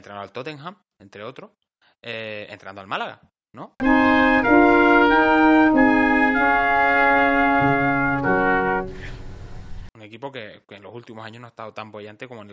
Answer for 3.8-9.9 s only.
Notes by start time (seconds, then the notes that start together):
3.80 C4 D#4 C5 G#5
4.42 D4 F4 A#4 F5
5.07 D#4 G5
5.73 C4 G#4 G#5
6.33 C#4 F5
7.60 C#3
8.22 F#3 F#4 A#4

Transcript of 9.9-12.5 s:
Un equipo que, que en los últimos años no ha estado tan bollante como en